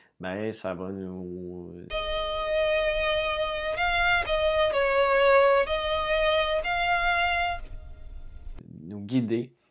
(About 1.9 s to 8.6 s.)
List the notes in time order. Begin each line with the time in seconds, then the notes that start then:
1.90 D#5
3.76 F5
4.26 D#5
4.72 C#5
5.66 D#5
6.64 F5